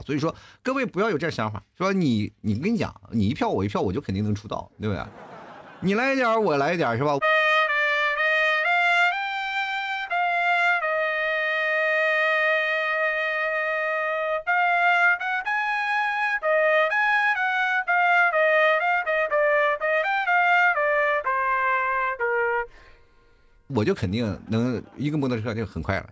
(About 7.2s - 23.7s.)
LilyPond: \new Staff \with { instrumentName = "trumpet" } { \time 4/4 \tempo 4 = 124 dis''4 d''4 dis''4 f''4 | g''2 f''4. dis''8~ | dis''1~ | dis''2. f''4~ |
f''8 fis''8 gis''2 dis''4 | gis''4 fis''4 f''4 dis''4 | f''8 dis''8 d''4 dis''8 g''8 f''4 | d''4 c''2 ais'4 | }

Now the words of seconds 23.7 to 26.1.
我就肯定能一个摩托车就很快了。